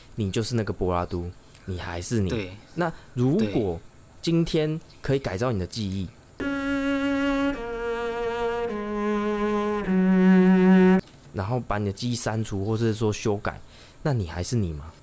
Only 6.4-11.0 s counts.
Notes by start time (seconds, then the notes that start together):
6.40 C#4
7.53 A#3
8.68 G#3
9.86 F#3